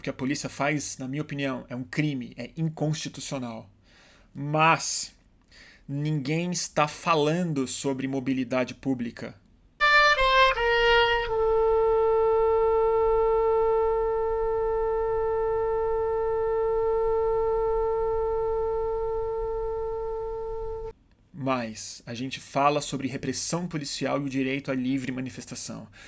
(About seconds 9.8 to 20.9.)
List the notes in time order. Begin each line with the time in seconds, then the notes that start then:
9.80 D5
10.16 C5
10.55 A#4
11.28 A4